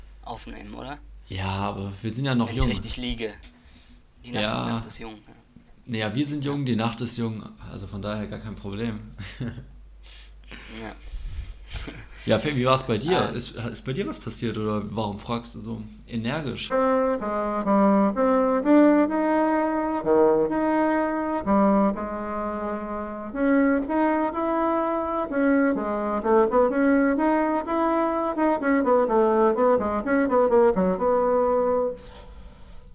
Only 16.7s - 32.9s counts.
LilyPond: \new Staff \with { instrumentName = "bassoon" } { \time 4/4 \tempo 4 = 126 c'4 gis4 g4 c'4 | d'4 dis'2 dis4 | dis'2 g4 gis4~ | gis2 cis'4 dis'4 |
e'2 cis'4 gis4 | a8 b8 cis'4 dis'4 e'4~ | e'8 dis'8 cis'8 b8 a4 b8 gis8 | cis'8 b8 ais8 fis8 b2 | }